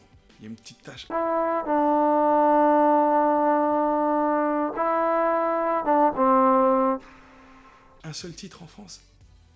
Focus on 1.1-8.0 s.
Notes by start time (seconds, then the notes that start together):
1.10 E4
1.65 D4
4.76 E4
5.84 D4
6.15 C4